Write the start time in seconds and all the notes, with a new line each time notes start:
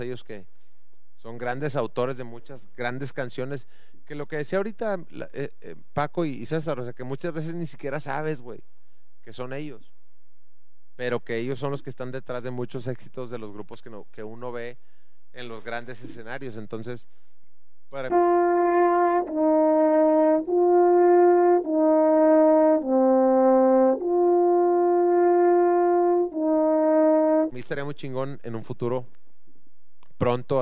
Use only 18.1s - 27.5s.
18.10 F4
19.27 D#4
20.47 F4
21.63 D#4
22.81 C4
23.99 F4
26.31 D#4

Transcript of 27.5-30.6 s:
mí estaría muy chingón en un futuro pronto